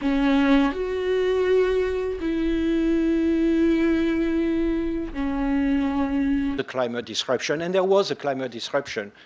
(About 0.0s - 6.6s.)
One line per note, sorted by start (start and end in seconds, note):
0.01 0.72 C#4
0.72 2.18 F#4
2.20 5.13 E4
5.13 6.58 C#4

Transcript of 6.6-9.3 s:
a climate disruption, and there was a climate disruption